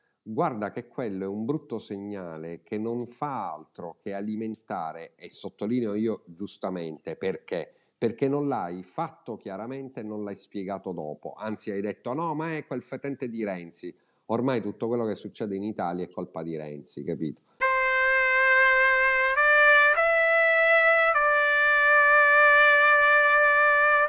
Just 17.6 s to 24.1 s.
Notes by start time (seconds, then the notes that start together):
17.60 C5
19.35 D5
19.96 E5
21.13 D5